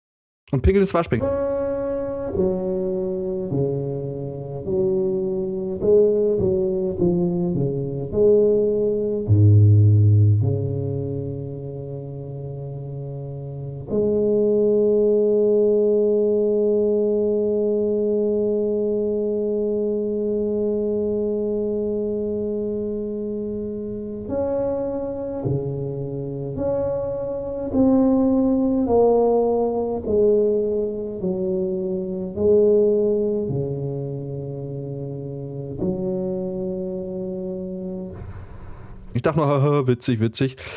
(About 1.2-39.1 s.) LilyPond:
\new Staff \with { instrumentName = "tuba" } { \time 4/4 \tempo 4 = 52 cis'4 fis4 cis4 fis4 | gis8 fis8 f8 cis8 gis4 gis,4 | cis2. gis4~ | gis1~ |
gis1 | cis'4 cis4 cis'4 c'4 | ais4 gis4 fis4 gis4 | cis2 fis2 | }